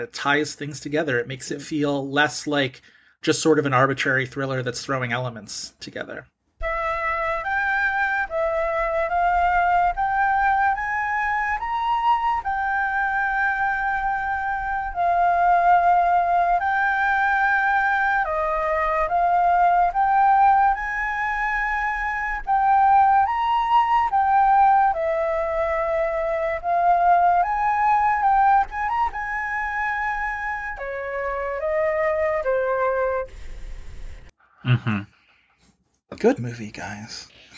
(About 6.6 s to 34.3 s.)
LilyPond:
\new Staff \with { instrumentName = "flute" } { \time 4/4 \tempo 4 = 72 e''4 g''4 e''4 f''4 | g''4 gis''4 ais''4 g''4~ | g''2 f''2 | g''2 dis''4 f''4 |
g''4 gis''2 g''4 | ais''4 g''4 e''2 | f''4 gis''4 g''8 gis''16 ais''16 gis''4~ | gis''4 cis''4 dis''4 c''4 | }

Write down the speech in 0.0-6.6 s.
It ties things together. It makes it feel less like just sort of an arbitrary thriller that's throwing elements together.